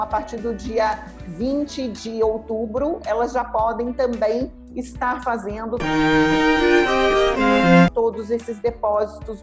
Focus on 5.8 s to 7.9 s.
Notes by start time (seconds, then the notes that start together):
5.80 D#3 D#4 A#4 G5
6.34 D#4
6.59 D4 F4
6.84 C4 G4 D#5
7.13 A#3
7.34 G#3 C4 C5 F5
7.63 F3